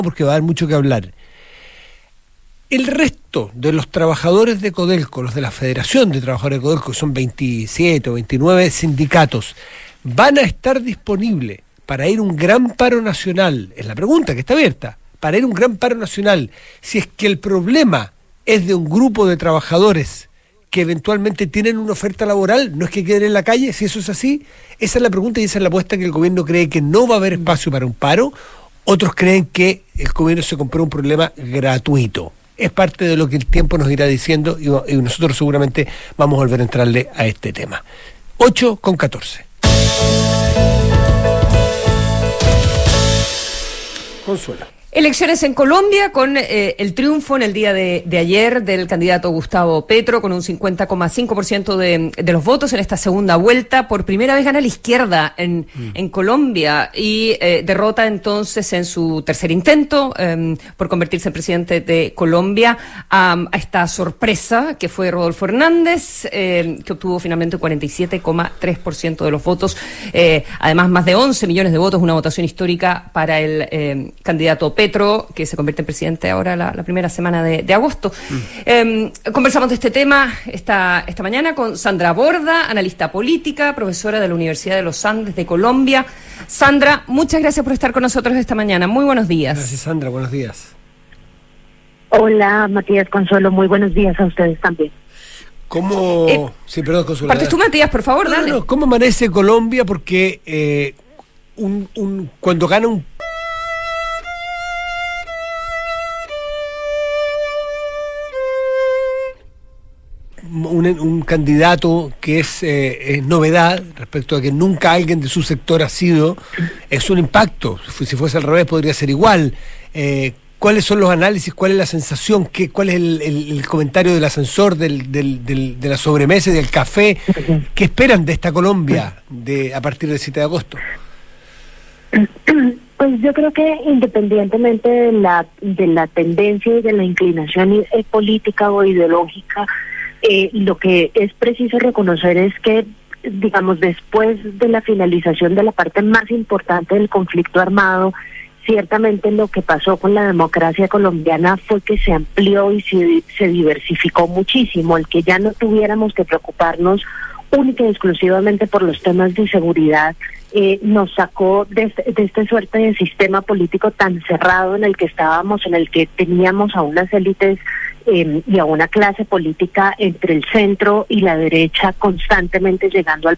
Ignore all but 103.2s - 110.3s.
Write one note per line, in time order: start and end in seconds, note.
103.20 104.22 E5
104.24 105.25 F5
105.26 106.27 E5
106.28 108.31 D5
108.31 109.33 C5